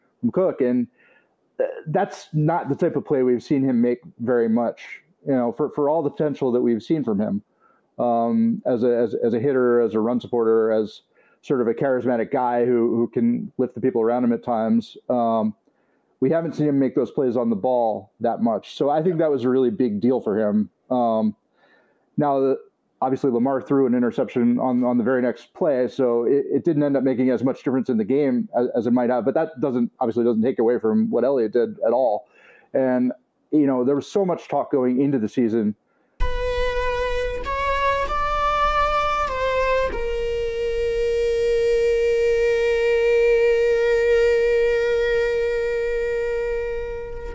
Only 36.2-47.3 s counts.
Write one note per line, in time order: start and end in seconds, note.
36.20 37.42 B4
37.45 38.06 C#5
38.08 39.28 D5
39.28 39.89 C5
39.92 47.35 A#4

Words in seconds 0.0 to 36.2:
from Cook and uh, that's not the type of play we've seen him make very much. You know, for, for all the potential that we've seen from him um, as, a, as, as a hitter, as a run supporter, as sort of a charismatic guy who, who can lift the people around him at times. Um, we haven't seen him make those plays on the ball that much. So I think that was a really big deal for him. Um, now, obviously, Lamar threw an interception on, on the very next play, so it, it didn't end up making as much difference in the game as, as, it might have. But that doesn't obviously doesn't take away from what Elliott did at all. And you know, there was so much talk going into the season